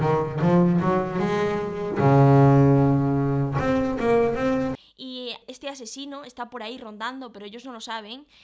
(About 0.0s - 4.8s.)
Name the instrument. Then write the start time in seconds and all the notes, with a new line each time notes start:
double bass
0.00 D#3
0.41 F3
0.80 F#3
1.19 G#3
1.98 C#3
3.58 C4
3.99 A#3
4.35 C4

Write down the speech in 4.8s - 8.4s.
y este asesino está por ahí rondando, pero ellos no lo saben,